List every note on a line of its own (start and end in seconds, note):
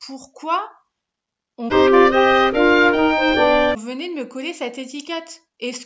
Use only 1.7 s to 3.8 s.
1.70 2.53 C4
1.70 1.88 D#4
1.70 2.10 G4
1.70 1.89 C5
1.88 2.09 F4
1.88 2.11 D5
2.10 2.52 G4
2.10 2.52 C5
2.10 2.52 D#5
2.52 2.92 D4
2.52 2.94 F4
2.52 3.14 A#4
2.52 2.92 F5
2.92 3.34 D#4
2.92 3.75 G5
3.17 3.35 C5
3.34 3.75 B3
3.34 3.75 D4
3.34 3.75 D5